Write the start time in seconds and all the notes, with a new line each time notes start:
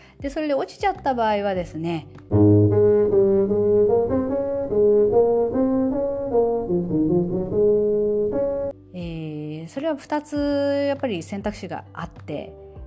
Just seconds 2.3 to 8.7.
2.30 G#2
2.70 G#3
3.11 G3
3.48 G#3
3.88 A#3
4.09 C4
4.29 C#4
4.69 G#3
5.11 A#3
5.53 C4
5.91 C#4
6.31 A#3
6.68 F3
6.89 D#3
7.08 F3
7.30 F#3
7.51 G#3
8.32 C#4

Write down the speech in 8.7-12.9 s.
えー、それは2つやっぱり選択肢があって